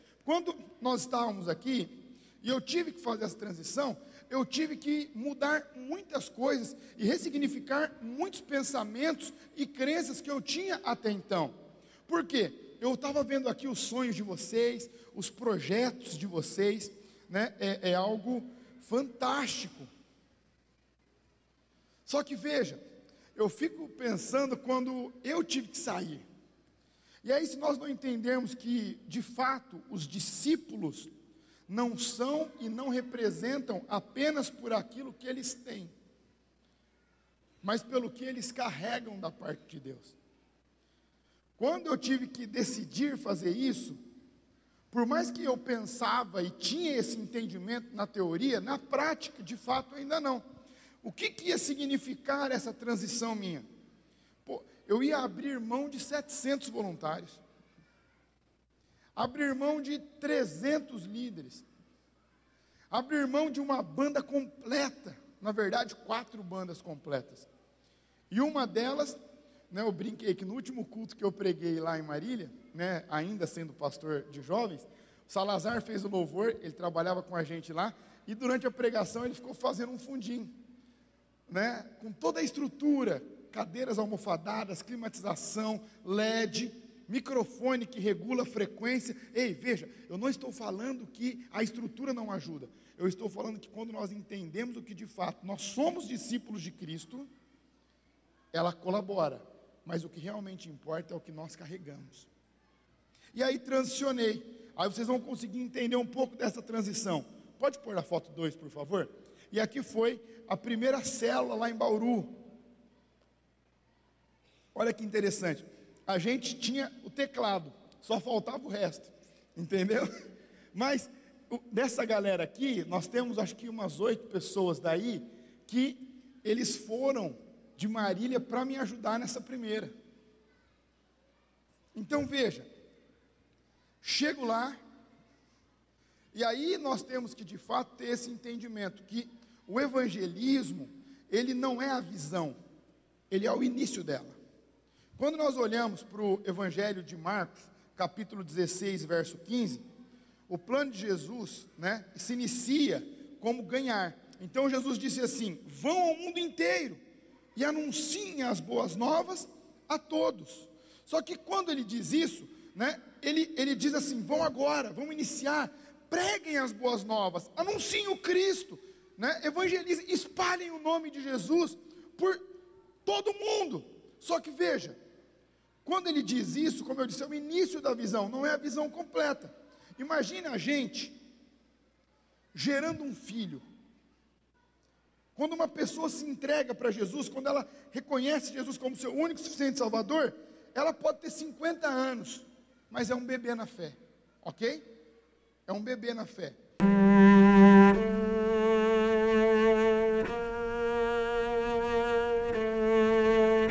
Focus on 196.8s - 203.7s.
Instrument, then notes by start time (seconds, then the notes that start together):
cello
196.80 G3
197.94 A3
200.26 A#3
202.53 A3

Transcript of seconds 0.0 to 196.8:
Quando nós estávamos aqui, e eu tive que fazer essa transição, eu tive que mudar muitas coisas e ressignificar muitos pensamentos e crenças que eu tinha até então. Por quê? Eu estava vendo aqui os sonhos de vocês, os projetos de vocês, né? é, é algo fantástico. Só que veja, eu fico pensando quando eu tive que sair. E aí, se nós não entendermos que, de fato, os discípulos não são e não representam apenas por aquilo que eles têm, mas pelo que eles carregam da parte de Deus. Quando eu tive que decidir fazer isso, por mais que eu pensava e tinha esse entendimento na teoria, na prática, de fato, ainda não. O que, que ia significar essa transição minha? Eu ia abrir mão de 700 voluntários. Abrir mão de 300 líderes, abrir mão de uma banda completa, na verdade, quatro bandas completas. E uma delas, né, eu brinquei que no último culto que eu preguei lá em Marília, né, ainda sendo pastor de jovens, Salazar fez o louvor, ele trabalhava com a gente lá, e durante a pregação ele ficou fazendo um fundinho, né, com toda a estrutura, cadeiras almofadadas, climatização, LED, microfone que regula a frequência. Ei, veja, eu não estou falando que a estrutura não ajuda. Eu estou falando que quando nós entendemos o que de fato nós somos discípulos de Cristo, ela colabora. Mas o que realmente importa é o que nós carregamos. E aí transicionei. Aí vocês vão conseguir entender um pouco dessa transição. Pode pôr a foto 2, por favor? E aqui foi a primeira célula lá em Bauru. Olha que interessante a gente tinha o teclado, só faltava o resto, entendeu? Mas dessa galera aqui, nós temos acho que umas oito pessoas daí que eles foram de Marília para me ajudar nessa primeira. Então veja, chego lá, e aí nós temos que de fato ter esse entendimento que o evangelismo, ele não é a visão, ele é o início dela. Quando nós olhamos para o Evangelho de Marcos, capítulo 16, verso 15, o plano de Jesus né, se inicia como ganhar. Então Jesus disse assim: vão ao mundo inteiro e anunciem as boas novas a todos. Só que quando ele diz isso, né, ele, ele diz assim: vão agora, vão iniciar, preguem as boas novas, anunciem o Cristo, né, evangelizem, espalhem o nome de Jesus por todo mundo. Só que veja, quando ele diz isso, como eu disse, é o início da visão, não é a visão completa. Imagine a gente gerando um filho. Quando uma pessoa se entrega para Jesus, quando ela reconhece Jesus como seu único e suficiente Salvador, ela pode ter 50 anos, mas é um bebê na fé, ok? É um bebê na fé.